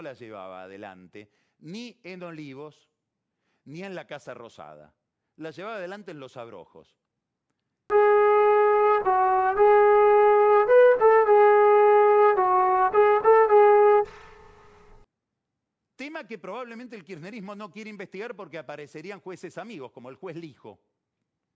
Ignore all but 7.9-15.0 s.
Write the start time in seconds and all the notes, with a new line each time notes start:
7.90 G#4
9.04 F#4
9.56 G#4
10.67 B4
11.00 A4
11.26 G#4
12.36 F#4
12.93 G#4
13.23 A4
13.49 G#4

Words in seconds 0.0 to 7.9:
las llevaba adelante ni en Olivos ni en la Casa Rosada, las llevaba adelante en los abrojos.